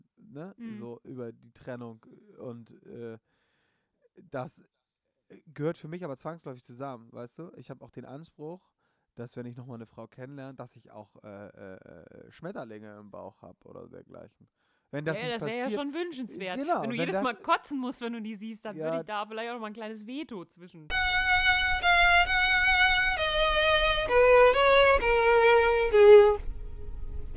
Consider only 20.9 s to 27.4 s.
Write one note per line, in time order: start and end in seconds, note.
20.90 21.81 F#5
21.82 22.26 F5
22.26 23.16 F#5
23.16 24.07 D#5
24.08 24.53 B4
24.53 24.99 C#5
25.00 25.91 A#4
25.91 26.36 G#4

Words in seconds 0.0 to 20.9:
ne? Mhm. So über die Trennung und äh, das äh, gehört für mich aber zwangsläufig zusammen, weißt du? Ich habe auch den Anspruch, dass wenn ich nochmal eine Frau kennenlerne, dass ich auch äh, äh, äh, Schmetterlinge im Bauch habe oder dergleichen. Wenn das ja, nicht das wäre ja schon wünschenswert. Genau, wenn du wenn jedes das- Mal kotzen musst, wenn du die siehst, dann Ja. würde ich da vielleicht auch noch mal ein kleines Veto zwischen.